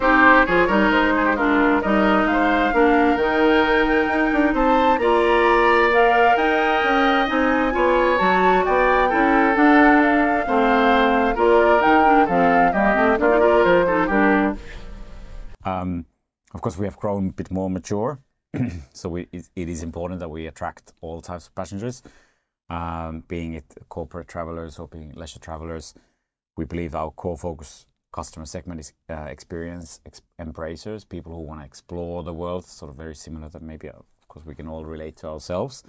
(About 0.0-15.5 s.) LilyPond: <<
  \new Staff \with { instrumentName = "flute" } { \time 4/4 \tempo 4 = 132 c''4 cis''4 c''4 ais'4 | dis''4 f''2 g''4~ | g''2 a''4 ais''4~ | ais''4 f''4 g''2 |
gis''2 a''4 g''4~ | g''4 fis''4 f''2~ | f''4 d''4 g''4 f''4 | dis''4 d''4 c''4 ais'4 | }
  \new Staff \with { instrumentName = "oboe" } { \time 4/4 g'4 gis'8 ais'4 gis'16 g'16 f'4 | ais'4 c''4 ais'2~ | ais'2 c''4 d''4~ | d''2 dis''2~ |
dis''4 cis''2 d''4 | a'2. c''4~ | c''4 ais'2 a'4 | g'4 f'8 ais'4 a'8 g'4 | }
  \new Staff \with { instrumentName = "clarinet" } { \time 4/4 dis'4 f'8 dis'4. d'4 | dis'2 d'4 dis'4~ | dis'2. f'4~ | f'4 ais'2. |
dis'4 f'4 fis'2 | e'4 d'2 c'4~ | c'4 f'4 dis'8 d'8 c'4 | ais8 c'8 d'16 dis'16 f'4 dis'8 d'4 | }
  \new Staff \with { instrumentName = "bassoon" } { \time 4/4 c'4 f8 g8 gis2 | g4 gis4 ais4 dis4~ | dis4 dis'8 d'8 c'4 ais4~ | ais2 dis'4 cis'4 |
c'4 b4 fis4 b4 | cis'4 d'2 a4~ | a4 ais4 dis4 f4 | g8 a8 ais4 f4 g4 | }
>>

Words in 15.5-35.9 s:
Um, of course, we have grown a bit more mature, so we, it, it is important that we attract all types of passengers, um, being it corporate travelers or being leisure travelers. We believe our core focus customer segment is uh, experience ex- embracers, people who want to explore the world, sort of very similar to maybe, course, we can all relate to ourselves.